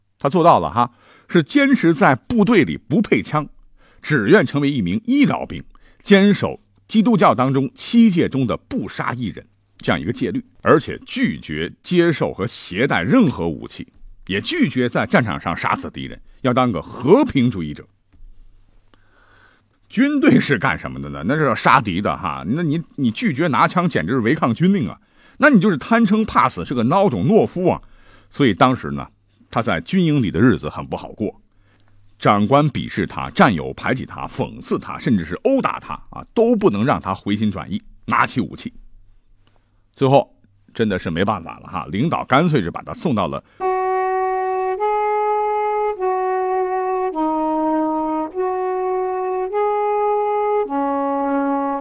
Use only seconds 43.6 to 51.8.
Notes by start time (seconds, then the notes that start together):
43.60 F#4
44.77 G#4
45.95 F#4
47.11 D#4
48.31 F#4
49.49 G#4
50.65 C#4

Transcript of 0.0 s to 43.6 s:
他做到了哈，是坚持在部队里不配枪，只愿成为一名医疗兵，坚守基督教当中七戒中的不杀一人这样一个戒律，而且拒绝接受和携带任何武器，也拒绝在战场上杀死敌人，要当个和平主义者。军队是干什么的呢？那是要杀敌的哈，那你你拒绝拿枪，简直是违抗军令啊！那你就是贪生怕死，是个孬种懦夫啊！所以当时呢，他在军营里的日子很不好过，长官鄙视他，战友排挤他，讽刺他，甚至是殴打他啊，都不能让他回心转意，拿起武器。最后真的是没办法了哈，领导干脆是把他送到了